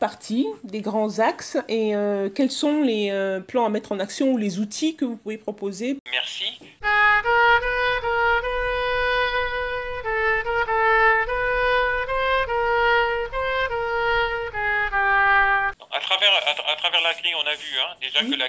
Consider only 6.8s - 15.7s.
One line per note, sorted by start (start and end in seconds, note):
6.82 7.23 G#4
7.23 7.60 A#4
7.60 8.01 B4
8.02 8.42 A#4
8.42 10.03 B4
10.03 10.44 A4
10.44 10.65 A#4
10.66 11.27 A4
11.27 12.07 B4
12.07 12.47 C5
12.47 13.28 A#4
13.32 13.69 C5
13.69 14.50 A#4
14.53 14.91 G#4
14.91 15.72 G4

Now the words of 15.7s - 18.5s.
À travers, à, travers la grille, on a vu hein, déjà que la